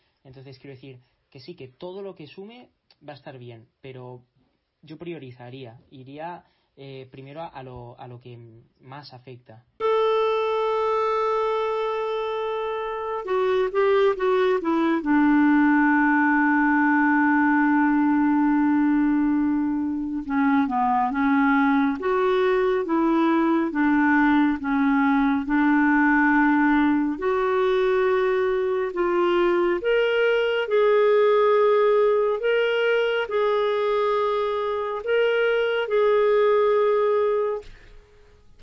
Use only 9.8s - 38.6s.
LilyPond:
\new Staff \with { instrumentName = "clarinet" } { \time 4/4 \tempo 4 = 69 a'1 | fis'8 g'8 fis'8 e'8 d'2~ | d'1 | cis'8 b8 cis'4 fis'4 e'4 |
d'4 cis'4 d'2 | fis'2 f'4 ais'4 | gis'2 ais'4 gis'4~ | gis'4 ais'4 gis'2 | }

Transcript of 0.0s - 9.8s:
Entonces quiero decir que sí, que todo lo que sume va a estar bien, pero yo priorizaría, iría eh, primero a lo, a lo que más afecta.